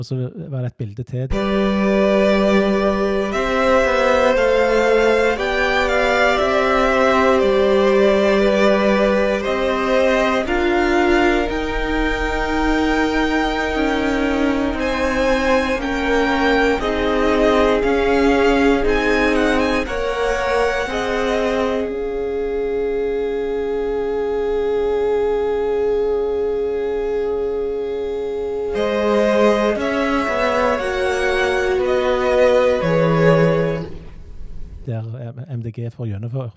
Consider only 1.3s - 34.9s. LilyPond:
<<
  \new Staff \with { instrumentName = "violin" } { \time 4/4 \tempo 4 = 59 d''2 e''4 f''4 | g''8 f''8 e''4 d''2 | dis''4 f''4 g''2~ | g''4~ g''16 gis''4 g''4 dis''8.~ |
dis''16 f''4 gis''8 fis''16 gis''16 fis''4.~ fis''16~ | fis''16 f''2.~ f''8.~ | f''2. dis''4 | e''4 fis''4 dis''4 cis''4 | }
  \new Staff \with { instrumentName = "violin" } { \time 4/4 b'2 c''2 | d''4. c''4. b'4 | c''4 ais'2.~ | ais'4~ ais'16 c''4 ais'4 gis'8.~ |
gis'2~ gis'16 cis''4 dis''8.~ | dis''16 cis''2.~ cis''8.~ | cis''2. c''4 | cis''2 b'2 | }
  \new Staff \with { instrumentName = "viola" } { \time 4/4 g'2. a'4 | g'1~ | g'4 f'4 dis'2~ | dis'2~ dis'16 cis'4 dis'8.~ |
dis'16 cis'4 dis'4 ais'4 gis'8.~ | gis'1~ | gis'1~ | gis'4 fis'2 gis'4 | }
  \new Staff \with { instrumentName = "cello" } { \time 4/4 g2 c'8 b8 a4 | b4 c'4 g2 | c'4 d'4 dis'2~ | dis'16 cis'4 c'4 ais4 c'8.~ |
c'16 cis'4 c'4 ais4 c'8.~ | c'16 cis'2.~ cis'8.~ | cis'2. gis4 | cis'8 b8 ais4 b4 e4 | }
>>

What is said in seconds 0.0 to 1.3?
så var det et bilde til